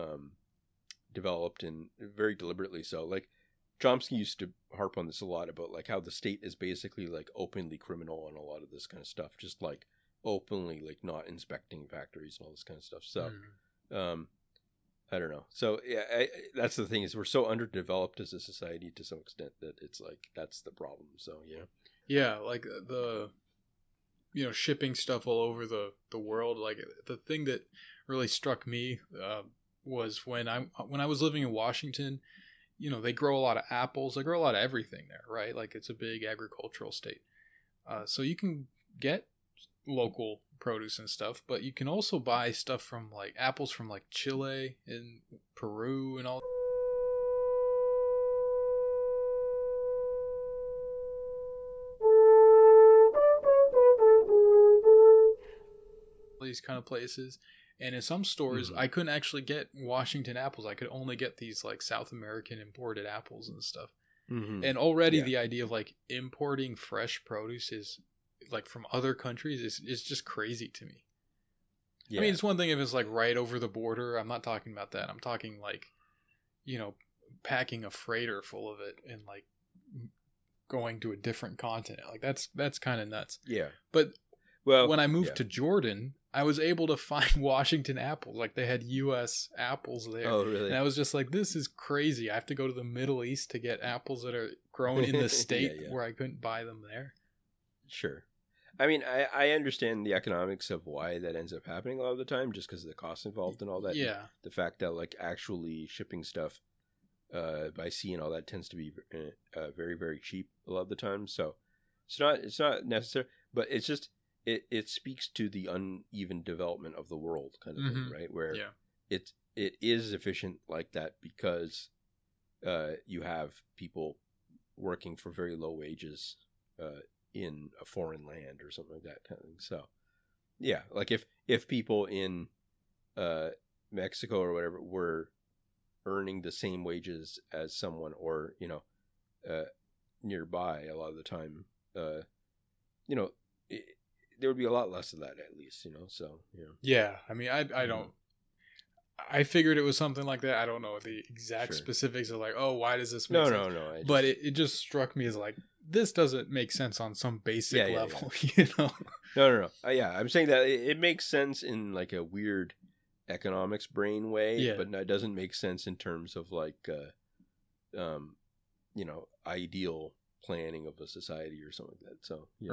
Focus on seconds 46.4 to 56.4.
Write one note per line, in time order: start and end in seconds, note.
46.40 52.00 B4
52.00 53.12 A4
53.14 53.42 D5
53.43 53.71 C#5
53.73 53.98 B4
53.98 54.26 A4
54.28 54.82 G#4
54.82 55.38 A4